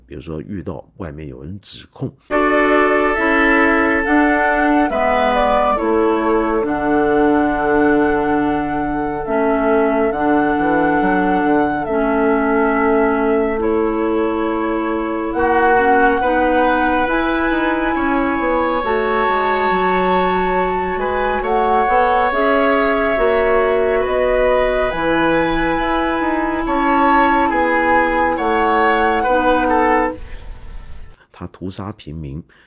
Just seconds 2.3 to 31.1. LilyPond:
<<
  \new Staff \with { instrumentName = "flute" } { \time 4/4 \tempo 4 = 69 d''4 e''4 fis''4 e''8 d''8 | cis''4 fis''2. | e''4 fis''2 e''4~ | e''4 cis''2 fis''4~ |
fis''4 gis''2 a''4~ | a''4. gis''8 fis''4 e''4~ | e''4 dis''4 gis''2 | a''4 gis''4 fis''2 | }
  \new Staff \with { instrumentName = "oboe" } { \time 4/4 a'2. b'4 | a'1~ | a'1~ | a'2. fis'4 |
b'2 cis''2~ | cis''4. b'8 cis''2~ | cis''4 b'2. | cis''4 gis'4 cis''4 b'8 a'8 | }
  \new Staff \with { instrumentName = "clarinet" } { \time 4/4 fis'4 e'4 d'4 b4 | e'4 d'2. | cis'4 d'2 cis'4~ | cis'4 e'2~ e'8 cis'8 |
dis'4 e'2 fis'4~ | fis'2~ fis'8 a'8 gis'4 | fis'2 e'2~ | e'2. dis'4 | }
  \new Staff \with { instrumentName = "bassoon" } { \time 4/4 d'4 cis'4 d'4 gis4 | a4 d2. | a4 d8 e8 fis8 d8 a4~ | a2. ais4 |
b4 e'8 dis'8 cis'8 b8 a8 gis8 | fis4. gis8 a8 b8 cis'4 | ais4 b4 e4 e'8 dis'8 | cis'4 b4 a4 b4 | }
>>